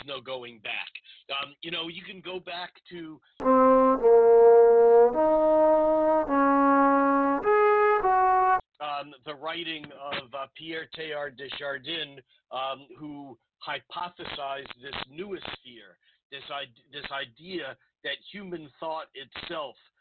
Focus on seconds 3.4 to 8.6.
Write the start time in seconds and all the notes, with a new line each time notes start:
3.40 C4
3.98 A#3
5.13 D#4
6.26 C#4
7.42 G#4
8.02 F#4